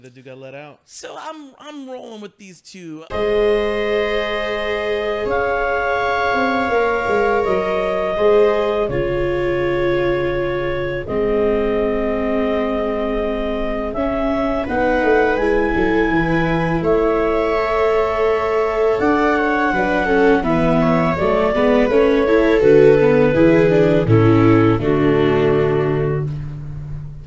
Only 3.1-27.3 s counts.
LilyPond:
<<
  \new Staff \with { instrumentName = "clarinet" } { \time 4/4 \tempo 4 = 83 dis''2. f''4~ | f''2 dis''2 | cis''2. dis''4~ | dis''2. e''4 |
fis''4 gis''2 e''4~ | e''2 fis''2 | e''4 d''4 cis''4 b'4~ | b'4 a'4 fis'2 | }
  \new Staff \with { instrumentName = "viola" } { \time 4/4 c''2. cis''4~ | cis''2. c''4 | gis'1~ | gis'1 |
b'4. a'8 b'4 cis''4~ | cis''2 d''8 cis''8 b'8 a'8 | b'8 cis''4 b'4 a'4. | gis'4 e'4 d'2 | }
  \new Staff \with { instrumentName = "viola" } { \time 4/4 gis'1~ | gis'4 ais'2 gis'4 | f'2. c'4~ | c'2. cis'4 |
dis'4 e'2. | a'2. d'8 cis'8 | b4 a8 b8 cis'8 e'8 fis'8 b8 | e'8 d'8 cis'4 a2 | }
  \new Staff \with { instrumentName = "tuba" } { \time 4/4 gis2. cis'4~ | cis'8 c'8 ais8 gis8 fis4 gis4 | cis2. gis4~ | gis2. cis'4 |
b8 a8 gis8 fis8 e4 a4~ | a2 d'4 fis4 | e4 fis8 gis8 a4 d4 | e4 a,4 d2 | }
>>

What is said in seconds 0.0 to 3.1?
That dude got let out. So I'm I'm rolling with these two.